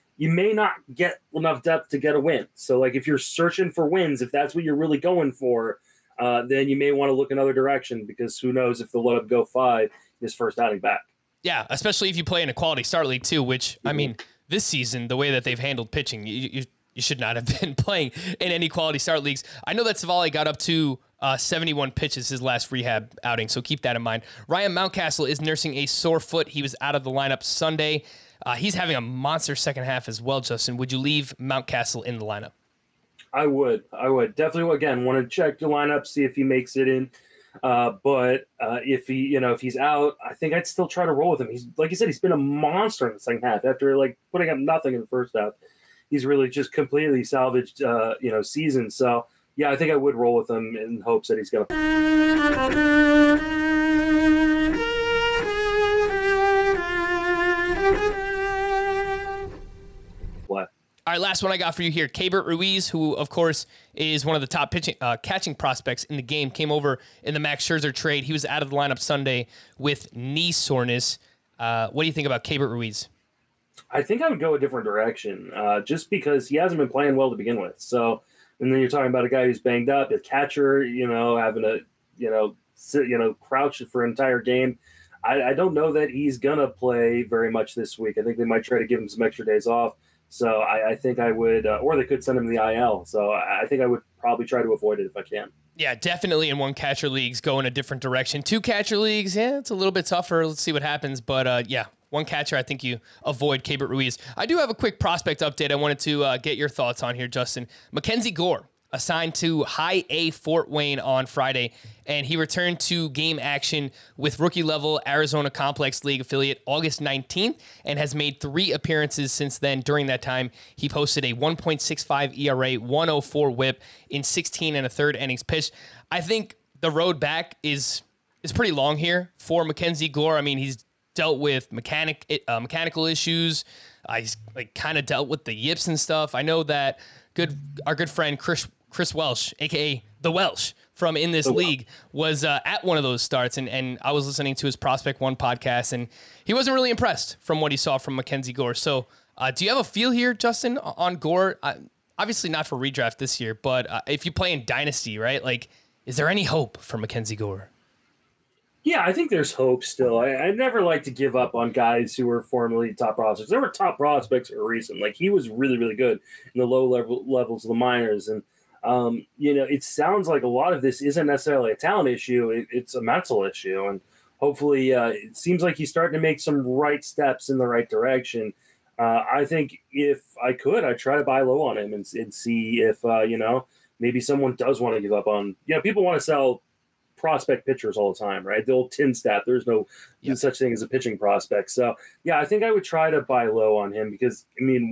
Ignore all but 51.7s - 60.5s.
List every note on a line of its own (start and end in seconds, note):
51.70 52.37 D#4
52.37 52.54 D4
52.55 52.71 C4
52.73 53.38 D4
53.38 54.72 D#4
54.74 55.41 A#4
55.42 56.09 G#4
56.09 56.75 G4
56.75 57.76 F4
57.76 57.93 G4
57.96 58.11 G#4
58.11 59.46 G4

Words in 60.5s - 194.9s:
play. All right, last one I got for you here. Keibert Ruiz, who of course is one of the top pitching uh, catching prospects in the game, came over in the Max Scherzer trade. He was out of the lineup Sunday with knee soreness. Uh, what do you think about Keibert Ruiz? I think I would go a different direction, uh, just because he hasn't been playing well to begin with. So, and then you're talking about a guy who's banged up, a catcher, you know, having a, you know, sit, you know, crouch for an entire game. I, I don't know that he's gonna play very much this week. I think they might try to give him some extra days off. So I, I think I would, uh, or they could send him the IL. So I, I think I would probably try to avoid it if I can. Yeah, definitely in one catcher leagues go in a different direction. Two catcher leagues, yeah, it's a little bit tougher. Let's see what happens. But uh, yeah, one catcher, I think you avoid Keibert Ruiz. I do have a quick prospect update I wanted to uh, get your thoughts on here, Justin. Mackenzie Gore assigned to High A Fort Wayne on Friday, and he returned to game action with rookie level Arizona Complex League affiliate August 19th and has made three appearances since then. During that time, he posted a 1.65 ERA, 104 whip in 16 and a third innings pitched. I think the road back is is pretty long here for Mackenzie Gore. I mean, he's dealt with mechanic uh, mechanical issues. Uh, he's like kind of dealt with the yips and stuff. I know that good our good friend Chris Chris Welsh, aka the Welsh from in this league, was uh, at one of those starts, and and I was listening to his Prospect One podcast, and he wasn't really impressed from what he saw from Mackenzie Gore. So, uh, do you have a feel here, Justin, on Gore? Uh, obviously not for redraft this year, but uh, if you play in Dynasty, right? Like, is there any hope for Mackenzie Gore? Yeah, I think there's hope still. I, I never like to give up on guys who were formerly top prospects. They were top prospects for a reason. Like he was really, really good in the low level levels of the minors, and um, you know, it sounds like a lot of this isn't necessarily a talent issue; it, it's a mental issue, and hopefully, uh, it seems like he's starting to make some right steps in the right direction. Uh, I think if I could, I'd try to buy low on him and, and see if uh, you know maybe someone does want to give up on. You know, people want to sell prospect pitchers all the time, right? The old tin stat. There's no Yep. such thing as a pitching prospect. So yeah, I think I would try to buy low on him because I mean,